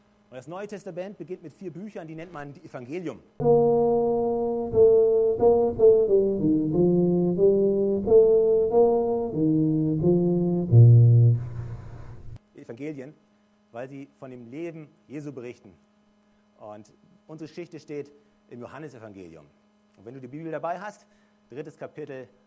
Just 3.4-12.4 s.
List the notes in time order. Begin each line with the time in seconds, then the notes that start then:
3.40 A#3
4.72 A3
5.39 A#3
5.78 A3
6.08 G3
6.39 D#3
6.73 F3
7.36 G3
8.06 A3
8.70 A#3
9.33 D#3
10.02 F3
10.71 A#2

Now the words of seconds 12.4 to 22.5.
Evangelien, weil sie von dem Leben Jesu berichten. Und unsere Geschichte steht im Johannesevangelium. Und wenn du die Bibel dabei hast, drittes Kapitel